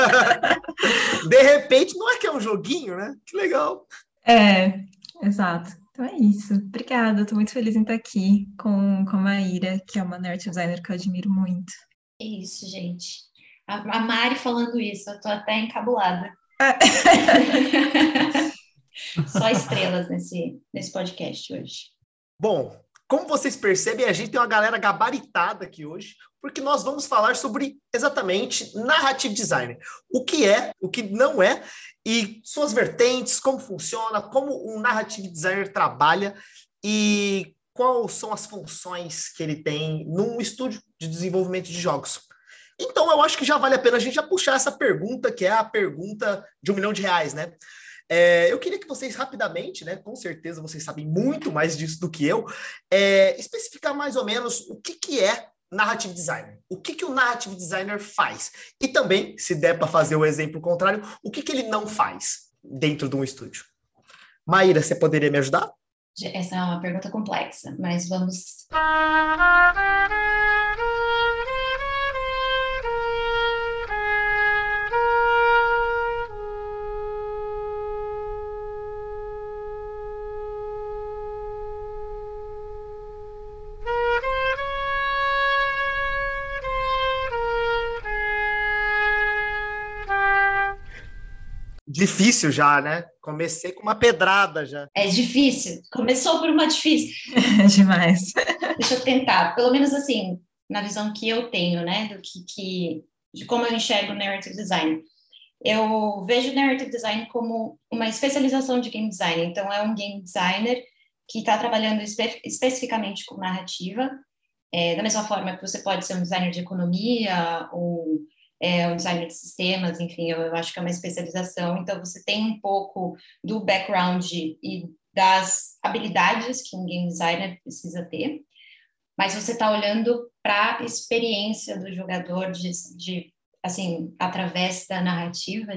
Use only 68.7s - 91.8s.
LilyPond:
\new Staff \with { instrumentName = "oboe" } { \time 4/4 \tempo 4 = 87 dis'4 f'8 g'8 gis'4 ais'4 | c''8 cis''8 c''4 ais'4. gis'8~ | gis'4 ais'2 gis'4~ | gis'1~ |
gis'1~ | gis'2 ais'8 c''8 cis''4~ | cis''2 c''4 ais'4 | gis'2. g'4 | }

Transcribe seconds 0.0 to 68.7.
De repente, não é que é um joguinho, né? Que legal. É, exato. Então é isso. Obrigada, estou muito feliz em estar aqui com, com a Maíra, que é uma narrative designer que eu admiro muito. É isso, gente. A, a Mari falando isso, eu tô até encabulada. Só estrelas nesse, nesse podcast hoje. Bom, como vocês percebem, a gente tem uma galera gabaritada aqui hoje, porque nós vamos falar sobre exatamente narrative design. O que é, o que não é, e suas vertentes, como funciona, como um narrative designer trabalha e quais são as funções que ele tem num estúdio de desenvolvimento de jogos. Então, eu acho que já vale a pena a gente já puxar essa pergunta, que é a pergunta de um milhão de reais, né? É, eu queria que vocês rapidamente, né, com certeza vocês sabem muito mais disso do que eu, é, especificar mais ou menos o que, que é narrative designer. O que, que o narrative designer faz? E também, se der para fazer o exemplo contrário, o que, que ele não faz dentro de um estúdio? Maíra, você poderia me ajudar? Essa é uma pergunta complexa, mas vamos.